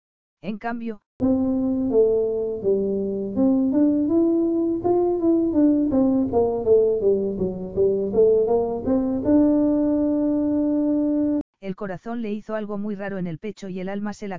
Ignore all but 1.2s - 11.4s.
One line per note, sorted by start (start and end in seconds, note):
1.20 1.90 C4
1.90 2.62 A3
2.62 3.35 G3
3.35 3.72 C4
3.72 4.08 D4
4.08 4.81 E4
4.83 5.19 F4
5.19 5.53 E4
5.53 5.89 D4
5.91 6.27 C4
6.32 6.64 A#3
6.64 7.00 A3
7.00 7.37 G3
7.38 7.74 F#3
7.75 8.12 G3
8.13 8.46 A3
8.46 8.83 A#3
8.85 9.22 C4
9.24 11.41 D4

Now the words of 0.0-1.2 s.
En cambio,